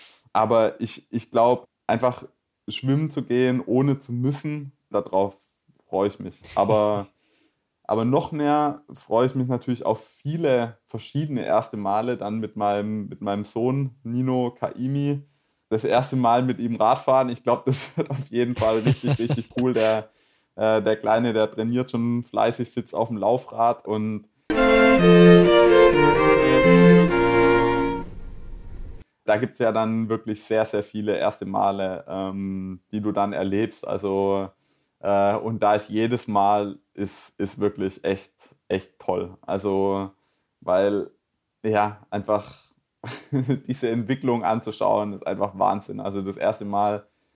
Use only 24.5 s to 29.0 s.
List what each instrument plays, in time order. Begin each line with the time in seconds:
24.50 cello A3, viola C4, violin C5
24.56 violin F5
24.98 cello F3, viola F4, violin A4 D#5
25.44 cello A#3, violin A#4 D5
25.68 violin A4 C5
25.92 cello D3, violin A#4
26.15 cello D#3, viola G4, violin C5
26.38 cello C3, viola D#4
26.61 cello F3, viola C4, violin A4
26.87 viola F4
26.95 viola D#4
27.07 cello A#2, viola C#4, violin F4 A#4